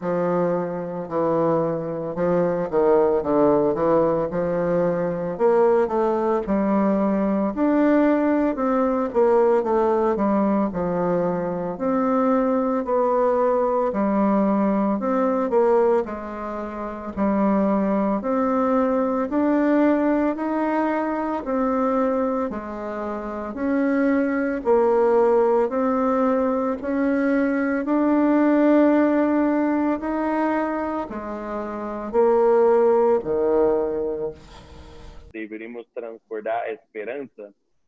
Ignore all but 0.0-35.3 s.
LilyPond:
\new Staff \with { instrumentName = "bassoon" } { \time 4/4 \tempo 4 = 56 f4 e4 f8 dis8 d8 e8 | f4 ais8 a8 g4 d'4 | c'8 ais8 a8 g8 f4 c'4 | b4 g4 c'8 ais8 gis4 |
g4 c'4 d'4 dis'4 | c'4 gis4 cis'4 ais4 | c'4 cis'4 d'2 | dis'4 gis4 ais4 dis4 | }